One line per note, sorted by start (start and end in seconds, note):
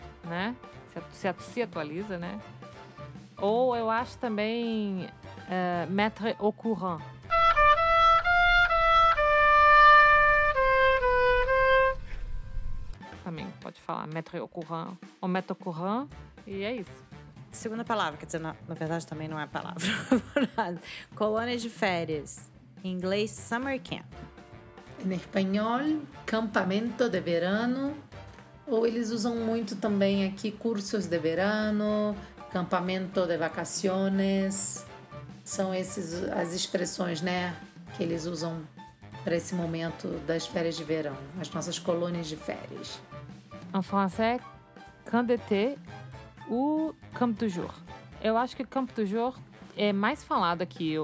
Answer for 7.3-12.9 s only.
7.30 7.53 E5
7.55 7.75 D5
7.75 8.21 E5
8.23 8.68 F5
8.68 9.15 E5
9.16 10.54 D5
10.54 11.00 C5
11.00 11.46 B4
11.46 11.92 C5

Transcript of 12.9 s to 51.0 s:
também pode falar, mettre au courant, on met au courant, e é isso. Segunda palavra, quer dizer, na, na verdade também não é palavra. Colônias de férias. Em inglês, summer camp. Em espanhol, campamento de verano, ou eles usam muito também aqui cursos de verano, campamento de vacaciones. São esses as expressões, né, que eles usam para esse momento das férias de verão, as nossas colônias de férias. En français, camp d'été ou camp du jour. Eu acho que camp du jour é mais falado aqui.